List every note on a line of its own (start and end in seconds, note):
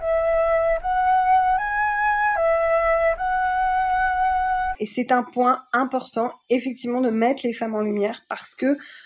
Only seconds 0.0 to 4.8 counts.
0.00 0.79 E5
0.81 1.57 F#5
1.57 2.36 G#5
2.36 3.15 E5
3.17 4.74 F#5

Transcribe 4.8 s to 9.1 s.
Et c'est un point important, effectivement, de mettre les femmes en lumière parce que,